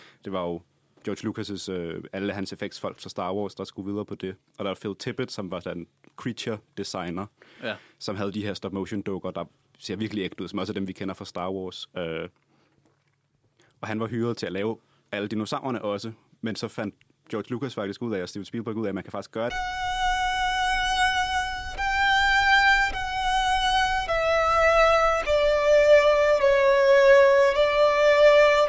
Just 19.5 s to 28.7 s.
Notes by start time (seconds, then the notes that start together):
19.50 F#5
21.77 G5
22.92 F#5
24.07 E5
25.25 D5
26.40 C#5
27.55 D5